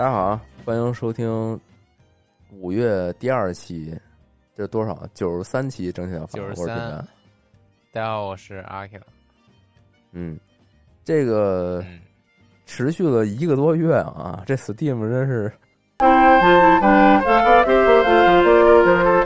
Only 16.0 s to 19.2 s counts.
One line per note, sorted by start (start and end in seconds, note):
16.00 16.40 C4
16.00 16.41 E4
16.00 16.81 C5
16.00 16.41 G5
16.40 16.80 F3
16.40 16.60 F4
16.40 16.81 A5
16.60 16.80 E4
16.80 17.21 G3
16.80 17.22 D4
16.80 17.19 B4
16.80 17.22 G5
17.19 17.64 A4
17.19 17.39 C5
17.19 17.62 F5
17.26 17.43 A3
17.43 17.64 B3
17.43 17.65 D5
17.62 17.85 C4
17.62 18.05 G4
17.62 18.65 C5
17.62 18.02 E5
17.85 18.04 A#3
18.02 18.24 A3
18.02 19.25 F4
18.02 18.43 F5
18.25 18.43 F3
18.43 18.84 A#3
18.43 18.84 D5
18.65 19.04 A#4
18.84 19.25 F3
18.84 19.25 C5
19.04 19.25 A4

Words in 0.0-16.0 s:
大家好，欢迎收听五月第二期，这是多少？九十三期蒸汽疗法，九十我是饼干三。大家好，我是阿 Q。嗯，这个嗯，持续了一个多月啊，这 Steam 真是